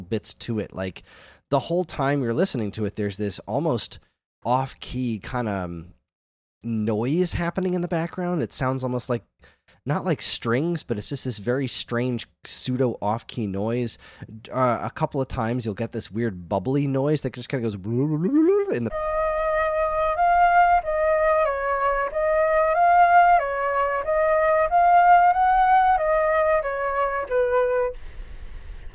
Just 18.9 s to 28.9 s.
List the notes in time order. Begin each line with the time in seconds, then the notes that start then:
18.90 D#5
20.16 F5
20.83 D#5
21.45 C#5
22.11 D#5
22.74 F5
23.38 C#5
24.04 D#5
24.69 F5
25.33 F#5
25.97 D#5
26.62 C#5
27.28 B4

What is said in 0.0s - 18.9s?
bits to it. Like the whole time you're listening to it there's this almost off key kind of noise happening in the background. It sounds almost like not like strings, but it's just this very strange pseudo off key noise. Uh, a couple of times you'll get this weird bubbly noise that just kind of goes in the